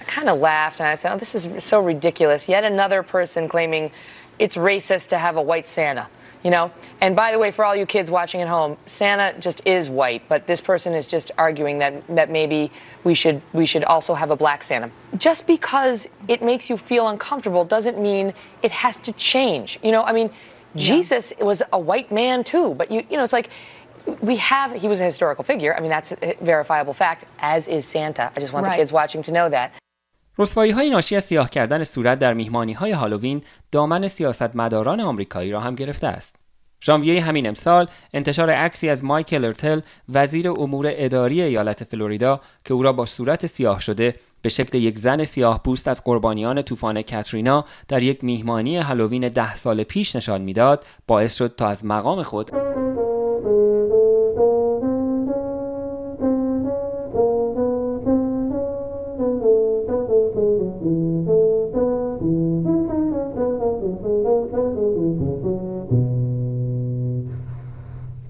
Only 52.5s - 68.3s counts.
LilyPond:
\new Staff \with { instrumentName = "tuba" } { \time 4/4 \tempo 4 = 130 cis'8 c'8 ais4 gis4 a4 | ais4 c'4 cis'2 | c'4 cis'4 ais4 b4 | c'4 cis'4. b8 a4 |
b8 a8 gis8 fis8 e4 a4 | b4 e4 e'8 dis'8 cis'8 b8 | ais8 fis8 gis8 ais8 b8 gis8 e8 cis8 | fis4 b,2. | }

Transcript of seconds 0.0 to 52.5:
kind of laughed and I said, oh, this is so ridiculous. Yet another person claiming it's racist to have a white Santa, you know? And by the way, for all you kids watching at home, Santa just is white, but this person is just arguing that, that maybe we should, we should also have a black Santa. Just because it makes you feel uncomfortable doesn't mean it has to change. You know, I mean, Jesus was a white man too, but you, you know, it's like, we have he was a historical figure i mean that's a verifiable fact as is santa i just want the kids watching to know that رسوایی های ناشی از سیاه کردن صورت در میهمانی های هالووین دامن سیاستمداران آمریکایی را هم گرفته است. ژانویه همین امسال انتشار عکسی از مایکل ارتل وزیر امور اداری ایالت فلوریدا که او را با صورت سیاه شده به شکل یک زن سیاه پوست از قربانیان طوفان کاترینا در یک میهمانی هالووین ده سال پیش نشان می‌داد باعث شد تا از مقام خود